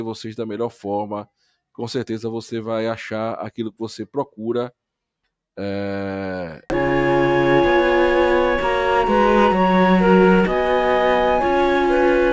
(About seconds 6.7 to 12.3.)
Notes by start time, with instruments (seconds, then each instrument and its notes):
6.70 cello C#3, viola F4, clarinet C#5, flute G#5
7.64 cello B3
8.61 cello A#3, viola F#4, flute A#5
9.07 cello G#3, clarinet B4
9.51 cello F#3, clarinet C#5
10.00 clarinet A#4
10.46 cello B3, clarinet D#5, flute G#5
11.40 cello C#4, viola F4, clarinet C#5
11.89 clarinet B4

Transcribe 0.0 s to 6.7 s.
vocês da melhor forma. Com certeza você vai achar aquilo que você procura é,